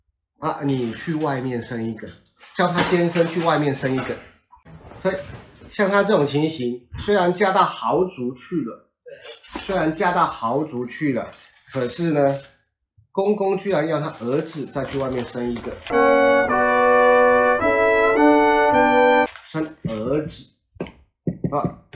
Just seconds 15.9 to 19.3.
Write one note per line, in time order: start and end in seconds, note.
15.90 16.46 A#3
15.90 16.46 C#4
15.90 16.47 C#5
15.90 16.48 F#5
16.47 17.59 B3
16.47 17.58 F#4
16.47 17.59 B4
16.47 17.60 D5
17.58 18.15 C#4
17.58 18.14 E4
17.58 18.74 A4
17.58 18.16 E5
18.15 18.71 D4
18.15 19.26 D4
18.15 18.72 F#5
18.71 19.26 B3
18.71 19.26 B4
18.71 19.26 G5